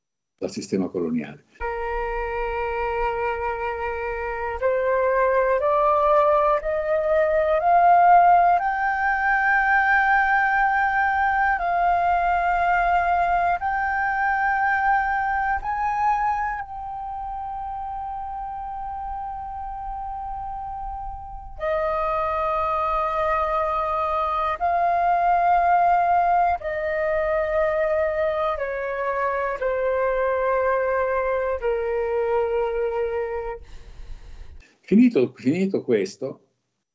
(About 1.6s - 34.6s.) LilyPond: \new Staff \with { instrumentName = "flute" } { \time 4/4 \tempo 4 = 60 ais'2. c''4 | d''4 dis''4 f''4 g''4~ | g''2 f''2 | g''2 gis''4 g''4~ |
g''1 | dis''2. f''4~ | f''4 dis''2 cis''4 | c''2 ais'2 | }